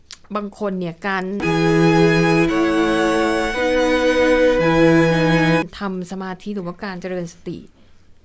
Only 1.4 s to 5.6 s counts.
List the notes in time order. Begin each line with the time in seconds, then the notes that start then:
1.40 E3 E4 G#4 G#5
2.48 A3 C#5 F#5
3.53 B3 D#4 B4
4.59 E3 E4 G#5
5.10 D#4